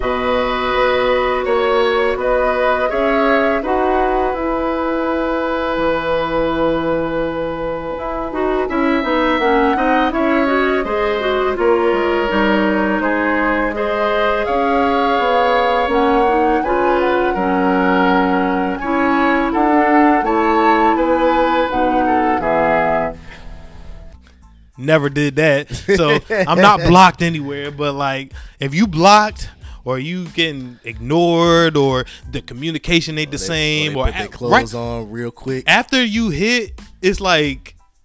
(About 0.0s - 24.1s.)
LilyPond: <<
  \new Staff \with { instrumentName = "flute" } { \time 4/4 \tempo 4 = 83 dis''2 cis''4 dis''4 | e''4 fis''4 gis''2~ | gis''1~ | gis''4 fis''4 e''8 dis''4. |
cis''2 c''4 dis''4 | f''2 fis''4 gis''8 fis''8~ | fis''2 gis''4 fis''4 | a''4 gis''4 fis''4 e''4 | }
  \new Staff \with { instrumentName = "oboe" } { \time 4/4 b'2 cis''4 b'4 | cis''4 b'2.~ | b'1 | e''4. dis''8 cis''4 c''4 |
ais'2 gis'4 c''4 | cis''2. b'4 | ais'2 cis''4 a'4 | cis''4 b'4. a'8 gis'4 | }
  \new Staff \with { instrumentName = "clarinet" } { \time 4/4 fis'1 | gis'4 fis'4 e'2~ | e'2.~ e'8 fis'8 | e'8 dis'8 cis'8 dis'8 e'8 fis'8 gis'8 fis'8 |
f'4 dis'2 gis'4~ | gis'2 cis'8 dis'8 f'4 | cis'2 e'4~ e'16 d'8. | e'2 dis'4 b4 | }
  \new Staff \with { instrumentName = "bassoon" } { \time 4/4 b,4 b4 ais4 b4 | cis'4 dis'4 e'2 | e2. e'8 dis'8 | cis'8 b8 ais8 c'8 cis'4 gis4 |
ais8 gis8 g4 gis2 | cis'4 b4 ais4 cis4 | fis2 cis'4 d'4 | a4 b4 b,4 e4 | }
>>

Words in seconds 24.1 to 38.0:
Never did that, so I'm not blocked anywhere. But like, if you blocked or you getting ignored or the communication ain't the oh, oh, They- same, they or put their clothes right on real quick. after you hit, it's like